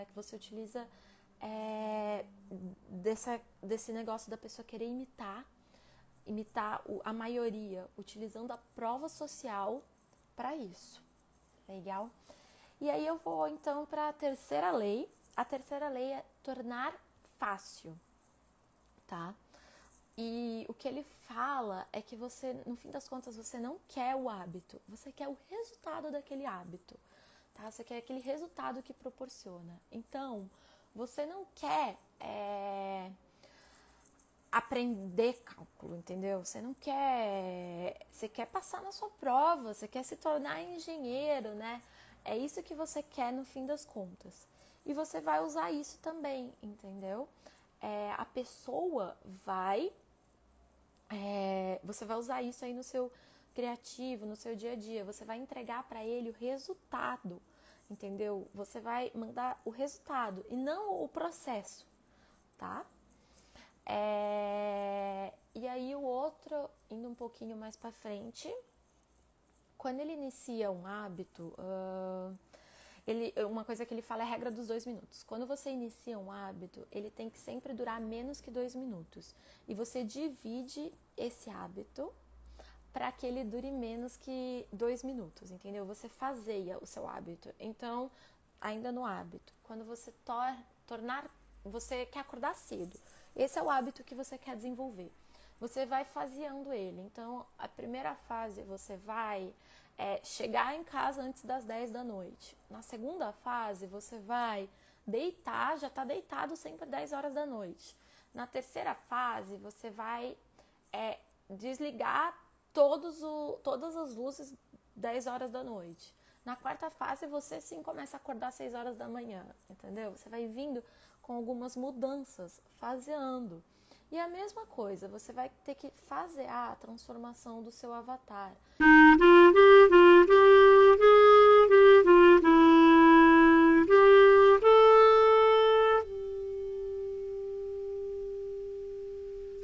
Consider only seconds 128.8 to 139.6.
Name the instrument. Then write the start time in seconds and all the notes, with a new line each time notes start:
clarinet
128.80 D#4
129.18 F4
129.53 G4
129.89 F4
130.27 G4
130.98 G#4
131.68 G4
132.04 F4
132.41 E4
133.87 G4
134.61 A4
136.03 G4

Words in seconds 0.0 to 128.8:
Que você utiliza é, dessa, desse negócio da pessoa querer imitar, imitar a maioria, utilizando a prova social para isso. Legal? E aí eu vou então para a terceira lei. A terceira lei é tornar fácil, tá? E o que ele fala é que você, no fim das contas, você não quer o hábito, você quer o resultado daquele hábito, tá? Você quer aquele resultado que proporciona. Então, você não quer é, aprender cálculo, entendeu? Você não quer, você quer passar na sua prova, você quer se tornar engenheiro, né? É isso que você quer no fim das contas. E você vai usar isso também, entendeu? É, a pessoa vai é, você vai usar isso aí no seu criativo, no seu dia a dia. Você vai entregar para ele o resultado, entendeu? Você vai mandar o resultado e não o processo, tá? É, e aí o outro, indo um pouquinho mais para frente, quando ele inicia um hábito, uh, ele, uma coisa que ele fala é a regra dos dois minutos. Quando você inicia um hábito, ele tem que sempre durar menos que dois minutos. E você divide esse hábito para que ele dure menos que dois minutos, entendeu? Você fazeia o seu hábito. Então, ainda no hábito, quando você tor tornar, você quer acordar cedo. Esse é o hábito que você quer desenvolver. Você vai faseando ele. Então, a primeira fase você vai é, chegar em casa antes das 10 da noite. Na segunda fase, você vai deitar, já está deitado sempre 10 horas da noite. Na terceira fase, você vai é, desligar todos o, todas as luzes 10 horas da noite. Na quarta fase, você sim começa a acordar às 6 horas da manhã, entendeu? Você vai vindo com algumas mudanças, faseando. E a mesma coisa, você vai ter que fasear a transformação do seu avatar.